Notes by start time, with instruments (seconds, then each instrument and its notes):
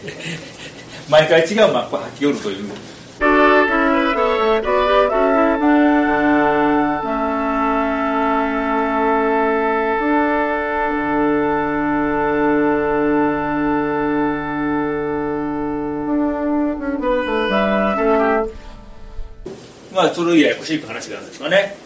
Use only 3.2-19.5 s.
3.20 bassoon D4, clarinet F#4, oboe A4, flute D5
3.67 bassoon C#4, clarinet E4, flute E5
3.92 oboe B4
4.13 bassoon B3, clarinet A4, oboe C#5
4.38 bassoon A3
4.62 bassoon B3, clarinet F#4, oboe B4, flute D5
4.85 clarinet G4
5.09 bassoon C#4, clarinet F#4, oboe A4, flute E5
5.33 clarinet E4
5.57 clarinet D4, bassoon D4, flute F#5
6.06 bassoon D3
7.01 bassoon A3, clarinet C#4, flute E5
9.98 bassoon D4, clarinet D4, flute F#5
10.95 bassoon D3
16.05 bassoon D4
16.78 bassoon C#4
16.99 bassoon B3, oboe B4
17.26 bassoon A3
17.48 bassoon G3, flute E5
17.92 bassoon A3, clarinet C#4, oboe A4
18.18 oboe G4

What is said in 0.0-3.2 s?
毎回違う Mac を吐き寄るという